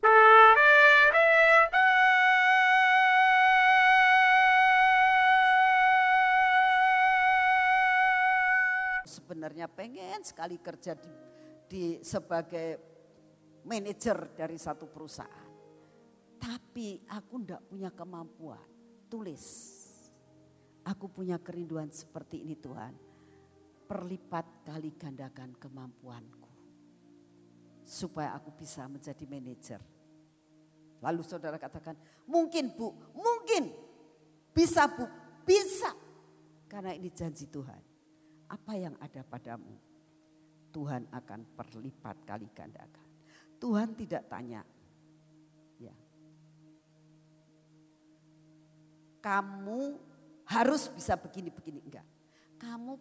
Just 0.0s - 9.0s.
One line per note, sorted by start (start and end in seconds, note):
0.03 0.55 A4
0.55 1.12 D5
1.12 1.69 E5
1.72 9.05 F#5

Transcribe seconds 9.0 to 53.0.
sebenarnya pengen sekali kerja di, di sebagai manajer dari satu perusahaan. Tapi aku ndak punya kemampuan. Tulis. Aku punya kerinduan seperti ini Tuhan. Perlipat kali gandakan kemampuanku. Supaya aku bisa menjadi manajer. Lalu saudara katakan, mungkin bu, mungkin. Bisa bu, bisa. Karena ini janji Tuhan. Apa yang ada padamu, Tuhan akan perlipat kali gandakan. Tuhan tidak tanya. Ya. Kamu harus bisa begini-begini enggak. Kamu